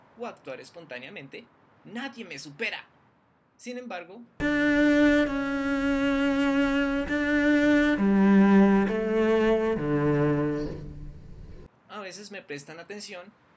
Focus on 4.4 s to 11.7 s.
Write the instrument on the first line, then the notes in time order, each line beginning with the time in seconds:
cello
4.40 D4
5.27 C#4
7.08 D4
7.97 G3
8.88 A3
9.76 D3